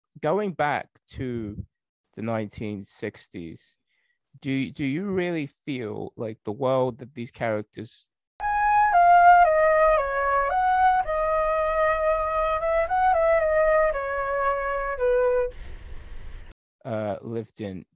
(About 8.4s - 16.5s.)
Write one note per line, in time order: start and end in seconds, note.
8.40 8.93 G#5
8.93 9.44 F5
9.44 9.97 D#5
9.97 10.50 C#5
10.50 11.02 F#5
11.04 12.60 D#5
12.60 12.86 E5
12.88 13.13 F#5
13.13 13.39 E5
13.39 13.92 D#5
13.92 14.97 C#5
14.97 15.50 B4